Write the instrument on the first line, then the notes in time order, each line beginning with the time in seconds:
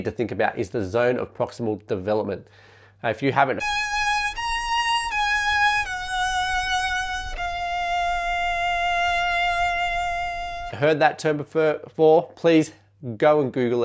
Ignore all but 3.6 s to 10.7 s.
violin
3.60 G#5
4.36 A#5
5.11 G#5
5.85 F#5
7.37 F5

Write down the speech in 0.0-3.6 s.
to think about is the zone of proximal development. Uh, if you haven't